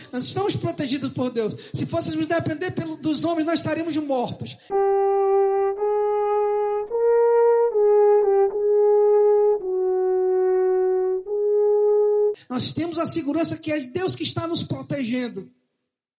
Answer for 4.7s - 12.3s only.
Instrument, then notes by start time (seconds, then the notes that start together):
horn
4.70 G4
5.77 G#4
6.90 A#4
7.71 G#4
8.22 G4
8.50 G#4
9.60 F#4
11.26 G#4